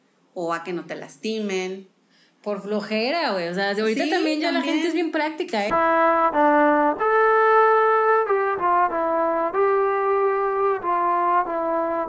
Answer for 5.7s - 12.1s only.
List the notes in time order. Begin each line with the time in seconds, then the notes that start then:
5.70 E4
6.32 D4
6.99 A4
8.26 G4
8.58 F4
8.90 E4
9.53 G4
10.82 F4
11.45 E4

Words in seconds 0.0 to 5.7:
o a que no te lastimen por flojera, güey. O sea, ahorita también ya la gente es bien práctica, ¿eh?